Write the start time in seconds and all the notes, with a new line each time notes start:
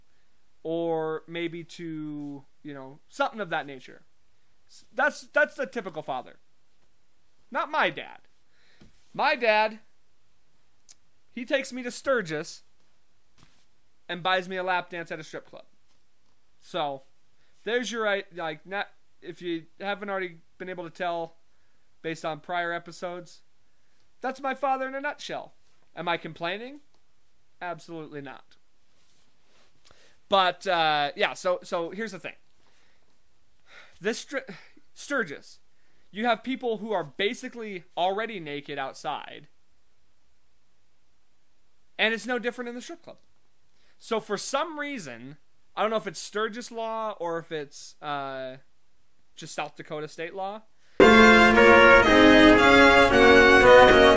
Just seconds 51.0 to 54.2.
51.00 A3 F4 C5 F5
51.53 A#3 A#4 C#5
52.02 C4 D#4 G#4 D#5
52.57 C#4 F5
53.10 A#3 F#4 F#5
53.61 B3 D#5
53.91 A#3 C#4